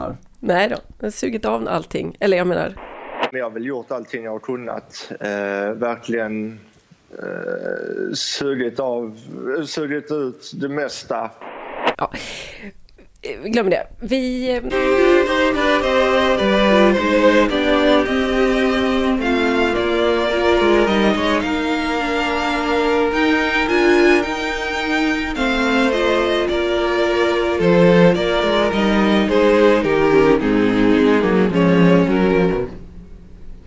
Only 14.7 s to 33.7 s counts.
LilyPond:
<<
  \new Staff \with { instrumentName = "violin" } { \time 4/4 \tempo 4 = 107 c''4. d''8 dis''4 d''4 | c''4 d''4 dis''2 | f''4 d''2 dis''4 | f''2. g''4 |
gis''4 g''2 f''4 | dis''4 d''2 c''4 | d''4 dis''4 c''4 ais'4 | gis'2 cis''4 ais'4 | }
  \new Staff \with { instrumentName = "violin" } { \time 4/4 g'4 c''8 b'8 c''4 b'4 | c''4 g'2. | f'2 ais'4. cis''8 | ais'1~ |
ais'2. c''4~ | c''4 ais'2 a'4 | ais'2 gis'4 g'4 | dis'2 cis'2 | }
  \new Staff \with { instrumentName = "viola" } { \time 4/4 dis'8 f'8 g'2~ g'8 f'8 | dis'4 d'4 c'2~ | c'4 ais4 f'4 dis'4~ | dis'4 d'2 dis'4 |
f'4 dis'2 c'4 | f'1~ | f'4 dis'2~ dis'8 cis'8 | c'4. ais8 gis4 fis4 | }
  \new Staff \with { instrumentName = "cello" } { \time 4/4 c'8 d'8 dis'8 d'8 c'4 g4 | gis4 b4 c'2 | a4 ais4. gis8 g8 gis8 | ais2. dis'4 |
d'4 dis'2 a4~ | a4 ais2 f4 | ais8 gis8 g4 gis4 dis4 | gis,4 gis8 fis8 f4 fis8 f16 b,16 | }
>>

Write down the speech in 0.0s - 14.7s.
där. Nej då, jag har sugit av allting. Eller jag menar, Men jag har väl gjort allting jag har kunnat. Eh, verkligen eh, sugit, av, sugit ut det mesta. ja. Eh, Glöm det. Vi,